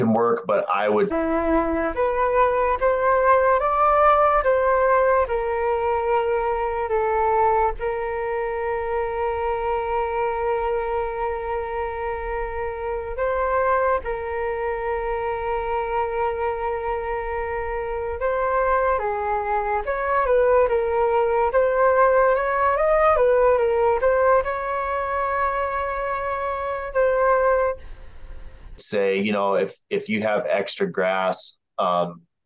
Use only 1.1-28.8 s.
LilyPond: \new Staff \with { instrumentName = "flute" } { \time 4/4 \tempo 4 = 72 e'4 b'4 c''4 d''4 | c''4 ais'2 a'4 | ais'1~ | ais'2~ ais'8 c''4 ais'8~ |
ais'1~ | ais'8 c''4 gis'4 cis''8 b'8 ais'8~ | ais'8 c''4 cis''8 dis''8 b'8 ais'8 c''8 | cis''2. c''4 | }